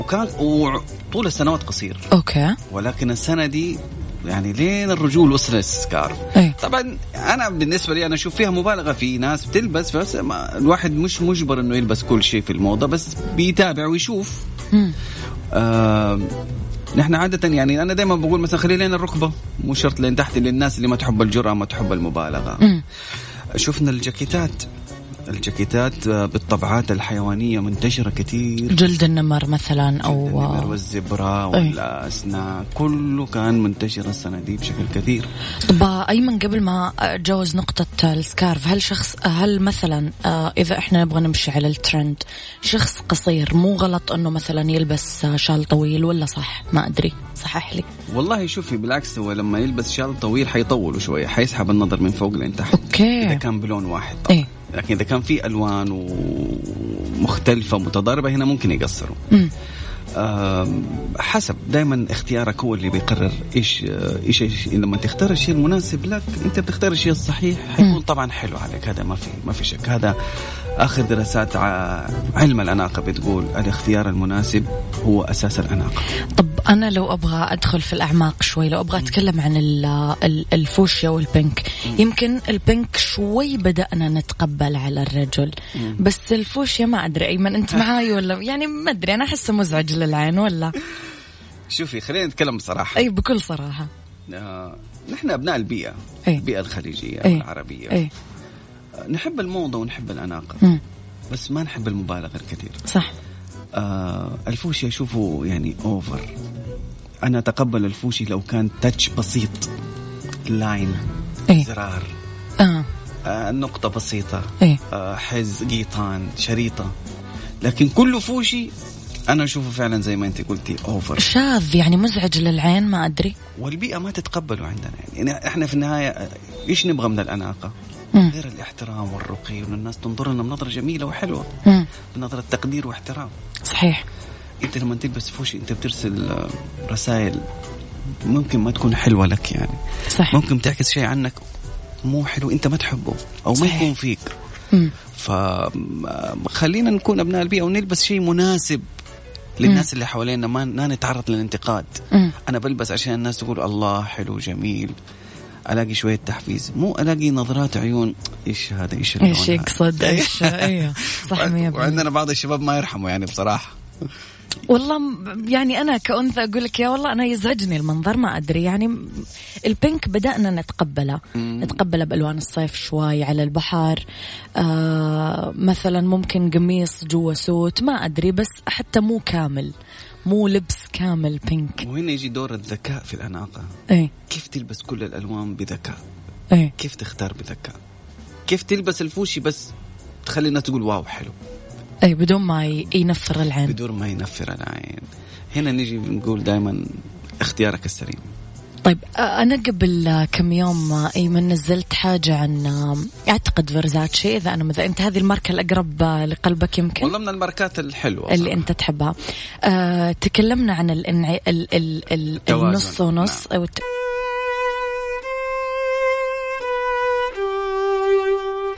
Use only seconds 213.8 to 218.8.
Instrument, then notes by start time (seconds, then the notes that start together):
violin
213.80 B4
215.22 C5
216.60 B4
217.35 G4